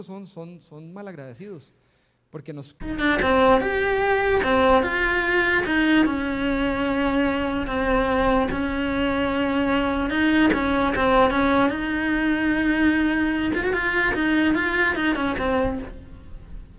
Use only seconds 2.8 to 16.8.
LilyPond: \new Staff \with { instrumentName = "cello" } { \time 4/4 \tempo 4 = 148 dis'8 d'8 c'4 g'2 | c'4 f'2 dis'4 | cis'1 | c'2 cis'2~ |
cis'2 dis'4 cis'4 | c'4 cis'4 dis'2~ | dis'2~ dis'8 f'16 fis'16 f'4 | dis'4 f'4 dis'8 cis'8 c'4 | }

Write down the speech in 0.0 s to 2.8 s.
son, son, son mal agradecidos, porque nos